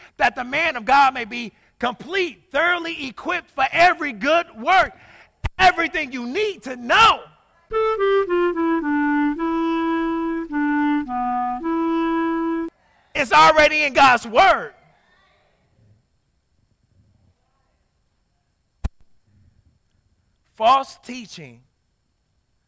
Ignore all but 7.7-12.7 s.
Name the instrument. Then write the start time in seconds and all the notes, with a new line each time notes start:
clarinet
7.71 A4
7.97 G4
8.26 F4
8.53 E4
8.81 D4
9.35 E4
10.49 D4
11.04 B3
11.60 E4